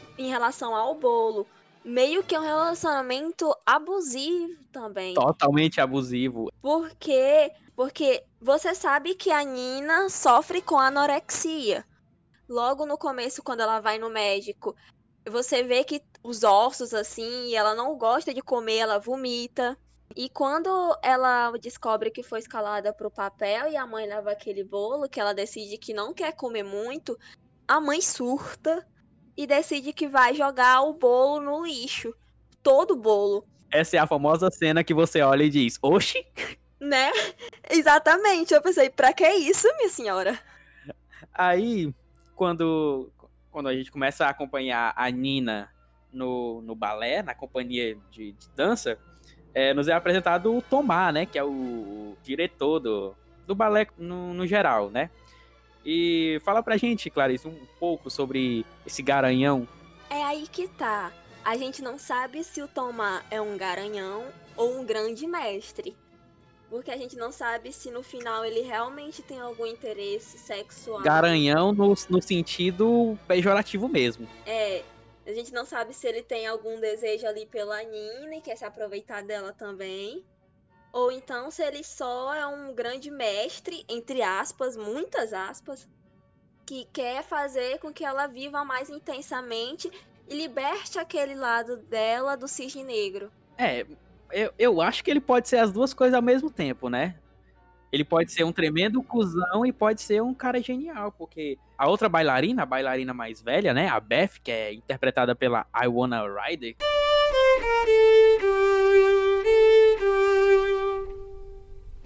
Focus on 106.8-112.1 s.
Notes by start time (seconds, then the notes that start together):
106.80 D5
107.32 C5
107.61 A#4
107.86 A4
108.40 G4
109.44 A4
109.99 G4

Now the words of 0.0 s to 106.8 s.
em relação ao bolo. Meio que é um relacionamento abusivo também. Totalmente abusivo. Porque, porque você sabe que a Nina sofre com anorexia logo no começo, quando ela vai no médico, você vê que os ossos, assim, ela não gosta de comer, ela vomita. E quando ela descobre que foi escalada pro papel e a mãe leva aquele bolo, que ela decide que não quer comer muito, a mãe surta e decide que vai jogar o bolo no lixo. Todo o bolo. Essa é a famosa cena que você olha e diz: Oxi! Né? Exatamente. Eu pensei, pra que isso, minha senhora? Aí, quando, quando a gente começa a acompanhar a Nina no, no balé, na companhia de, de dança, é, nos é apresentado o Tomás, né? Que é o, o diretor do, do balé no, no, geral, né? E fala pra gente, Clarice, um pouco sobre esse garanhão. É aí que tá. A gente não sabe se o Tomás é um garanhão ou um grande mestre porque a gente não sabe se no final ele realmente tem algum interesse sexual. Garanhão no, no sentido pejorativo mesmo. É, a gente não sabe se ele tem algum desejo ali pela Nina e quer se aproveitar dela também. Ou então se ele só é um grande mestre, entre aspas, muitas aspas, que quer fazer com que ela viva mais intensamente e liberte aquele lado dela do cisne negro. É, eu, eu acho que ele pode ser as duas coisas ao mesmo tempo, né? Ele pode ser um tremendo cuzão e pode ser um cara genial, porque a outra bailarina, a bailarina mais velha, né, a Beth, que é interpretada pela I Wanna Rider,